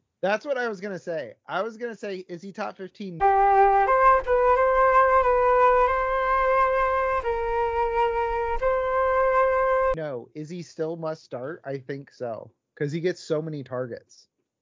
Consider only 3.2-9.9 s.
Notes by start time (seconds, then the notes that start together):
3.20 G4
3.86 C5
4.26 B4
4.56 C5
5.22 B4
5.87 C5
7.23 A#4
8.61 C5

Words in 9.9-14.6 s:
No. Is he still must start? I think so, because he gets so many targets.